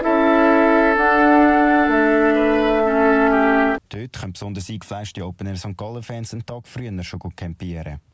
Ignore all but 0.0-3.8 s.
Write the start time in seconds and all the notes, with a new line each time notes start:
0.00 C#4 E4 A4 E5
0.96 D4 F#5
1.87 A3 E5
2.35 B4
2.83 C#4 A4
3.30 G4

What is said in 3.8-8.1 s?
Dort können besonders eingefleischte Open Air St. Gallen-Fans einen Tag früher schon gut campieren.